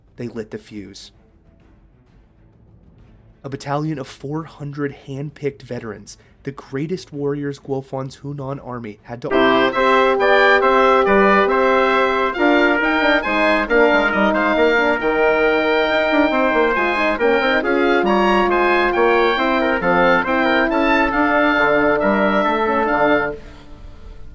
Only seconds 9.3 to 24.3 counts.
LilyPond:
<<
  \new Staff \with { instrumentName = "oboe" } { \time 4/4 \tempo 4 = 137 c''4 e''4 g''4 e''4 | d''4 e''2 f''4 | g''4 gis''4 f''4 dis''8 f''8~ | f''4 g''2.~ |
g''4 gis''4 g''4 f''4 | ais''4 gis''4 g''2 | f''4 g''4 a''4 f''4~ | f''4 e''2 f''4 | }
  \new Staff \with { instrumentName = "trumpet" } { \time 4/4 g'4 c''4 d''4 c''4 | b'4 c''2 ais'4~ | ais'4 c''4 ais'4. c''8 | ais'1 |
c''2 ais'4 gis'4 | cis''4 c''4 cis''4 c''8 ais'8 | a'4 c''8 ais'8 a'2~ | a'4 ais'4 a'2 | }
  \new Staff \with { instrumentName = "horn" } { \time 4/4 e'4 g'2.~ | g'2. f'4 | dis'8 d'8 dis'4 d'4 dis'4~ | dis'8 d'8 dis'2.~ |
dis'4 f'8 dis'8 cis'8 dis'8 f'4~ | f'2. e'4 | c'4 e'2 d'4~ | d'2~ d'8 cis'8 d'4 | }
  \new Staff \with { instrumentName = "bassoon" } { \time 4/4 c4 c'4 b4 c'4 | g4 c'2 d'4 | dis'4 gis4 ais8 gis8 g8 gis8 | ais4 dis2 dis'8 d'8 |
c'8 ais8 gis4 ais8 c'8 cis'4 | g4 gis4 ais4 c'4 | f4 c'4 cis'4 d'4 | d4 g4 a4 d4 | }
>>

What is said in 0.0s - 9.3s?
they lit the fuse. A battalion of 400 hand picked veterans, the greatest warriors Guofan's Hunan army had to